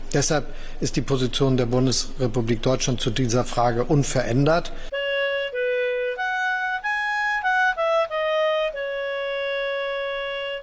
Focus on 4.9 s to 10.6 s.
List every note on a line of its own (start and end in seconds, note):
4.91 5.52 C#5
5.52 6.16 B4
6.16 6.80 F#5
6.82 7.42 G#5
7.42 7.74 F#5
7.76 8.08 E5
8.09 8.72 D#5
8.73 10.62 C#5